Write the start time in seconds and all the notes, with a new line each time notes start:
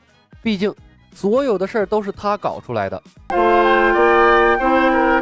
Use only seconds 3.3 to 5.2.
3.30 A3 F4 C5 F5
3.63 G5
3.93 A#3 D5
4.59 C4 E4 C5
4.92 A#4